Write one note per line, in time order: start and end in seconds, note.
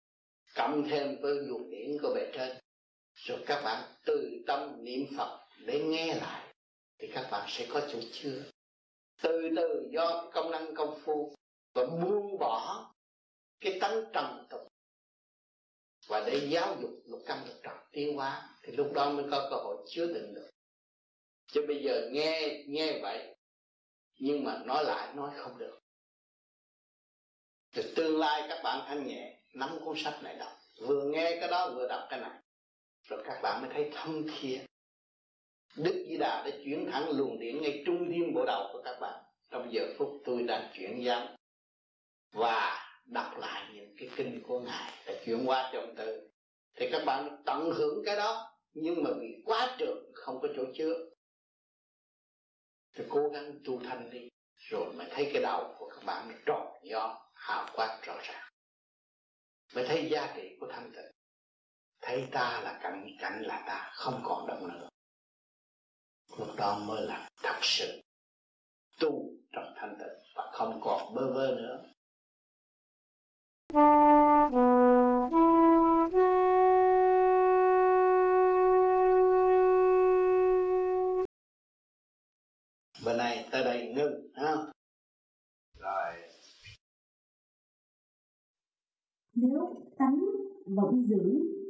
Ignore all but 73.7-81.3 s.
73.70 74.49 D4
74.49 75.28 B3
75.28 76.08 E4
76.09 81.25 F#4